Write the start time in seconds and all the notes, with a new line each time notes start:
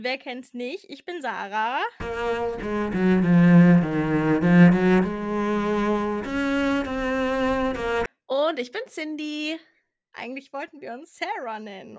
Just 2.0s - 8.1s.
2.00 A#3
2.62 G#3
2.93 F#3
3.22 F3
3.82 D#3
4.42 F3
4.72 F#3
5.02 G#3
6.24 C#4
6.85 C4
7.75 A#3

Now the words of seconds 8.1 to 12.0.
Und ich bin Cindy. Eigentlich wollten wir uns Sarah nennen.